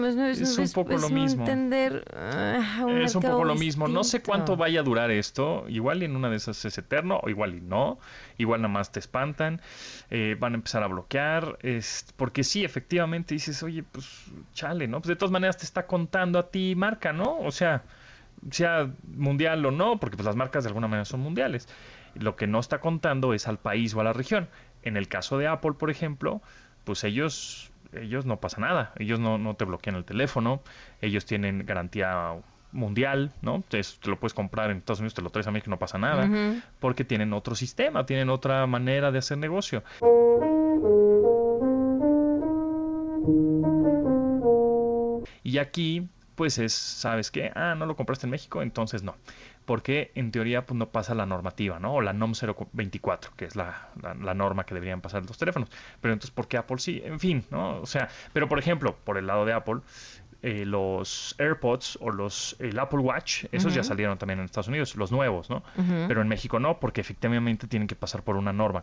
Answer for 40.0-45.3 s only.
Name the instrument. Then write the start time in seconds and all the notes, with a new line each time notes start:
tuba
40.02 A#3
40.40 D#4
40.83 G#3
41.22 A#3
41.60 C4
42.00 D4
42.40 D#4
43.24 D#3
43.62 D#4
43.83 D4
44.04 C4
44.41 A#3